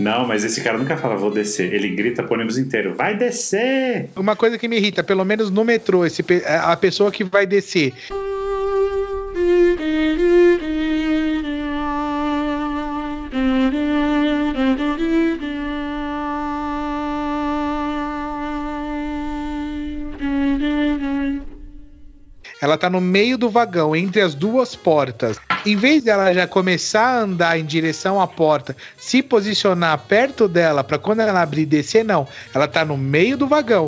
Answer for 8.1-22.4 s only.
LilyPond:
\new Staff \with { instrumentName = "viola" } { \time 4/4 \tempo 4 = 144 g'2. f'4 | dis'4 f'4 dis'2 | d'1~ | d'8 c'4 d'2 c'8 |
d'8 e'4 d'2~ d'8~ | d'1~ | d'1~ | d'4 cis'4 d'4 cis'4 | }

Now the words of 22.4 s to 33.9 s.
ela tá no meio do vagão, entre as duas portas. Em vez dela já começar a andar em direção à porta, se posicionar perto dela pra quando ela abrir e descer, não. Ela tá no meio do vagão.